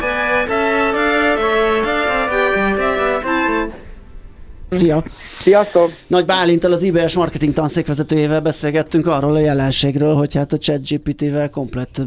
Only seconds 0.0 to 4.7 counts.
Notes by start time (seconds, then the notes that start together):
0.00 B3 B4 D5 G#5
0.46 C#4 A4 E5 A5
0.92 D4 D5 F5
1.36 A3 C#5 E5
1.83 D4 D5 F5
2.07 C4
2.28 B3 G4 G5
2.55 G3
2.77 C4 E5
2.98 B3
3.22 C4 E4 C5 A5
3.46 A3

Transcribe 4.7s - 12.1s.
Szia. Sziasztok. Nagy Bálintal az IBS marketing tanszékvezetőjével beszélgettünk arról a jelenségről, hogy hát a ChatGPT-vel komplett